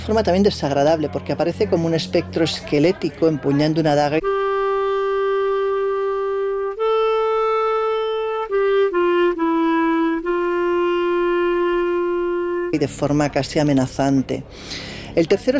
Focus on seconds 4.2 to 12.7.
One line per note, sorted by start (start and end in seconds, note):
4.22 6.76 G4
6.76 8.48 A4
8.49 8.91 G4
8.91 9.34 F4
9.35 10.21 E4
10.22 12.73 F4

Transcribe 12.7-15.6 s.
y de forma casi amenazante. El tercero